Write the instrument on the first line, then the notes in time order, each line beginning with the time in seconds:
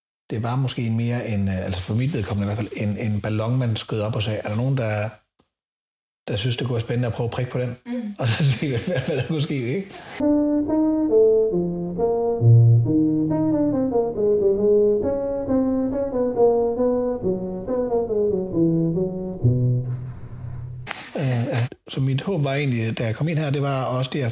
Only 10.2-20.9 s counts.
tuba
10.20 D4
10.68 D#4
11.09 A3
11.51 F3
11.98 A#3
12.40 A#2
12.85 D#3
13.30 D#4
13.52 D4
13.72 C4
13.91 A#3
14.15 G#3
14.40 G3
14.57 G#3
15.02 C#4
15.47 C4
15.92 C#4
16.12 B3
16.36 A#3
16.76 B3
17.23 F#3
17.67 B3
17.89 A#3
18.08 G#3
18.30 F#3
18.53 E3
18.94 F#3
19.43 B2